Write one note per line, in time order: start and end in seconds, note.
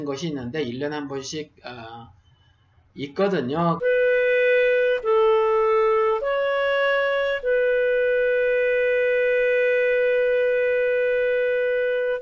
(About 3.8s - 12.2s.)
3.80 5.00 B4
5.03 6.21 A4
6.21 7.41 C#5
7.42 12.21 B4